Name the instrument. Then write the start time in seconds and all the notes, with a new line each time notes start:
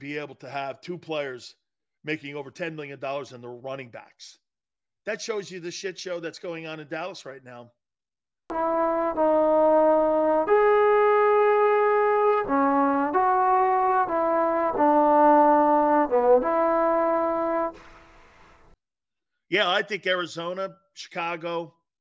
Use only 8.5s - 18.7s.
trombone
8.50 E4
9.15 D#4
10.47 G#4
12.47 C#4
13.13 F#4
14.07 E4
14.77 D4
16.09 B3
16.41 E4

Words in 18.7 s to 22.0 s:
Yeah, I think Arizona, Chicago,